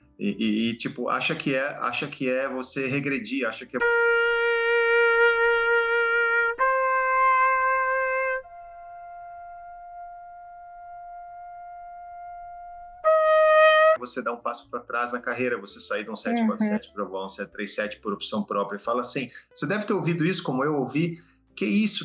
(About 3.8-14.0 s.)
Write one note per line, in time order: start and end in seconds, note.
3.80 6.56 A#4
6.59 8.42 C5
8.42 13.03 F5
13.03 13.95 D#5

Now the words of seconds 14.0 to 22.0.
você dar um passo para trás na carreira, você sair de um 747 uhum. para voar um 737 por opção própria. E fala assim, você deve ter ouvido isso como eu ouvi. Que isso?